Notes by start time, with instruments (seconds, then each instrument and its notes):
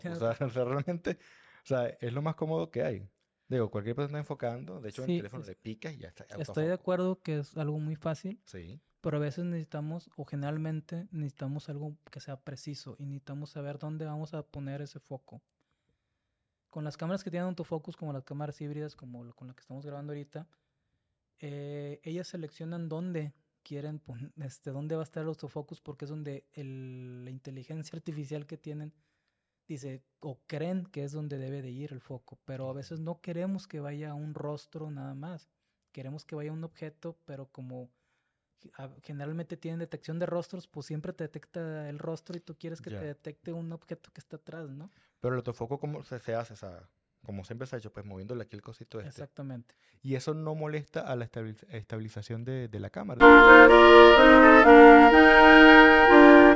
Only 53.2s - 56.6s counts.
53.20 bassoon A#3, clarinet D4, oboe F4, flute A#4
53.44 clarinet D#4, flute C5
53.67 clarinet F4, oboe A#4, flute D5
54.15 bassoon C4, clarinet D#4, flute D#5
54.42 oboe A4
54.62 bassoon A#3, clarinet D4, oboe A#4, flute F5
55.11 bassoon D#4, clarinet D#4, flute G5
56.06 bassoon D4, clarinet F4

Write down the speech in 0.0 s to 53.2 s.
tiene o, sea, o sea, realmente, o sea, es lo más cómodo que hay. Digo, cualquier persona está enfocando, de hecho en el teléfono es- le picas y ya está. estoy de acuerdo que es algo muy fácil, Sí. Pero a veces necesitamos, o generalmente necesitamos algo que sea preciso y necesitamos saber dónde vamos a poner ese foco. Con las cámaras que tienen autofocus, como las cámaras híbridas, como lo- con la que estamos grabando ahorita, eh, ellas seleccionan dónde quieren este, dónde va a estar el autofocus, porque es donde el- la inteligencia artificial que tienen dice, o creen que es donde debe de ir el foco, pero a veces no queremos que vaya a un rostro nada más. Queremos que vaya a un objeto, pero como generalmente tienen detección de rostros, pues siempre te detecta el rostro y tú quieres que te detecte un objeto que está atrás, ¿no? Pero el autofoco, ¿cómo se, se hace? O sea, como siempre se ha hecho, pues moviéndole aquí el cosito este. Exactamente. Y eso no molesta a la estabil- estabilización de, de la cámara.